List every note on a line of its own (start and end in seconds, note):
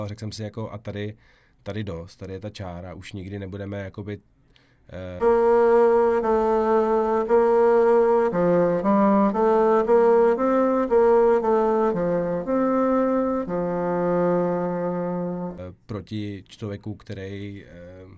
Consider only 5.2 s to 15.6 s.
5.20 6.22 A#3
6.22 7.25 A3
7.27 8.31 A#3
8.31 8.83 F3
8.83 9.32 G3
9.32 9.84 A3
9.86 10.36 A#3
10.36 10.88 C4
10.89 11.41 A#3
11.41 11.92 A3
11.93 12.44 F3
12.44 13.46 C4
13.46 15.53 F3